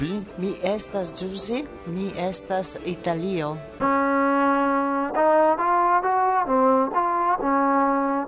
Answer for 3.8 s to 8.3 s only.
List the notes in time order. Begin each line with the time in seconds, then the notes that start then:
3.80 C#4
5.15 D#4
5.58 F4
6.03 F#4
6.46 C4
6.94 F4
7.41 C#4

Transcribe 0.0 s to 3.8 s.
vi? Mi estas Giusy, mi estas Italio